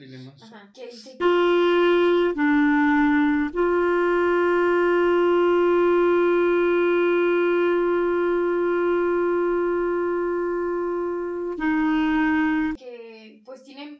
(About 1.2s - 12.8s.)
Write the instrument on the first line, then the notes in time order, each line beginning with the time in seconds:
clarinet
1.20 F4
2.34 D4
3.53 F4
11.58 D#4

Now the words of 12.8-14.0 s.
que pues tienen